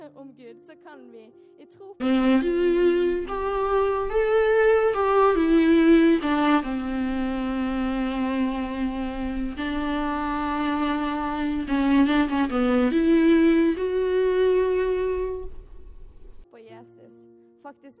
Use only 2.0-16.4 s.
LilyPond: \new Staff \with { instrumentName = "viola" } { \time 4/4 \tempo 4 = 143 c'4 f'2 g'4~ | g'4 a'2 g'4 | e'2 d'4 c'4~ | c'1~ |
c'2 d'2~ | d'2. cis'4 | d'8 cis'8 b4 e'2 | fis'1 | }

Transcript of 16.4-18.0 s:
på Jesus faktisk